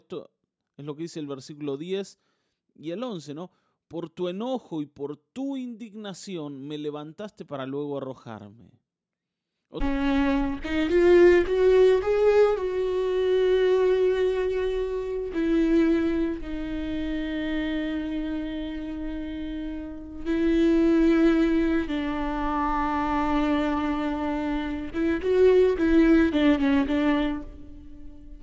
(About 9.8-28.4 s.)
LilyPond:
\new Staff \with { instrumentName = "viola" } { \time 4/4 \tempo 4 = 109 cis'4. dis'8 f'4 fis'4 | gis'4 fis'2.~ | fis'2 e'2 | dis'1~ |
dis'2. e'4~ | e'2 d'2~ | d'2.~ d'8 e'8 | fis'4 e'4 d'8 cis'8 d'4 | }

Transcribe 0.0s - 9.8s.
esto es lo que dice el versículo 10 y el 11, ¿no? Por tu enojo y por tu indignación me levantaste para luego arrojarme. O